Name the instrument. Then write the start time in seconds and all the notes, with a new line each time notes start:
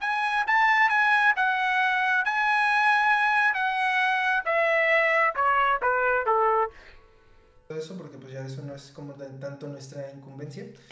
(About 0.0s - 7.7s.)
trumpet
0.00 G#5
0.46 A5
0.89 G#5
1.36 F#5
2.25 G#5
3.54 F#5
4.45 E5
5.35 C#5
5.82 B4
6.26 A4